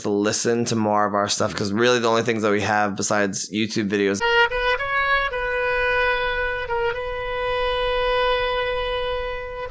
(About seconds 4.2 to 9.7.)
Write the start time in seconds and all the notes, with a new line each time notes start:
4.20 A#4
4.50 B4
4.78 C#5
5.31 B4
6.68 A#4
6.93 B4